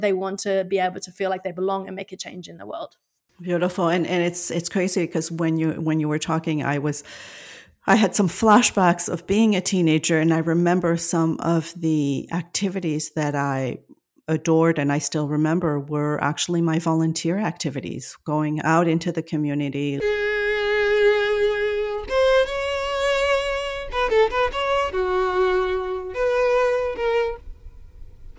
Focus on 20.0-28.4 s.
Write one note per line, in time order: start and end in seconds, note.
20.00 22.04 G#4
22.09 22.46 C5
22.46 23.88 C#5
23.91 24.09 B4
24.09 24.30 A4
24.30 24.50 B4
24.52 24.91 C#5
24.91 26.14 F#4
26.14 26.95 B4
26.95 27.36 A#4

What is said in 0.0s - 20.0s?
They want to be able to feel like they belong and make a change in the world. Beautiful. And and it's it's crazy because when you when you were talking, I was I had some flashbacks of being a teenager and I remember some of the activities that I adored and I still remember were actually my volunteer activities, going out into the community.